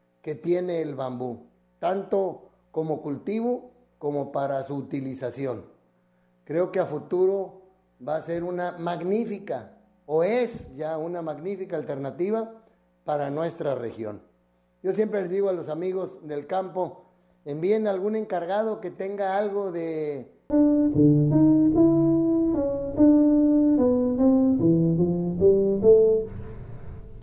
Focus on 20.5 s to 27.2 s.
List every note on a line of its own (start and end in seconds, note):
20.50 20.91 D4
20.94 21.31 D3
21.31 21.71 D#4
21.75 22.54 E4
22.54 22.94 C#4
22.96 23.77 D4
23.77 24.17 B3
24.17 24.58 C4
24.59 24.97 E3
24.97 25.38 F3
25.39 25.80 G3
25.82 26.22 A3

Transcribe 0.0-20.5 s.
que tiene el bambú, tanto como cultivo como para su utilización. Creo que a futuro va a ser una magnífica, o es ya una magnífica alternativa para nuestra región. Yo siempre les digo a los amigos del campo, envíen algún encargado que tenga algo de,